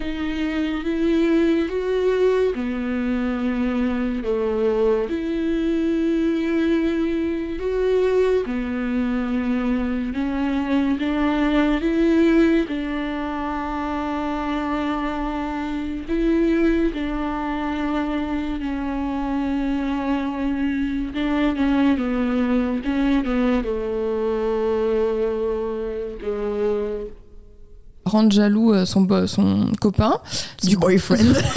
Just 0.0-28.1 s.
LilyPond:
\new Staff \with { instrumentName = "viola" } { \time 4/4 \tempo 4 = 71 dis'4 e'4 fis'4 b4~ | b4 a4 e'2~ | e'4 fis'4 b2 | cis'4 d'4 e'4 d'4~ |
d'2. e'4 | d'2 cis'2~ | cis'4 d'8 cis'8 b4 cis'8 b8 | a2. gis4 | }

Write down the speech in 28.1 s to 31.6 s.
rendre jaloux euh, son, copain. Du boyfriend.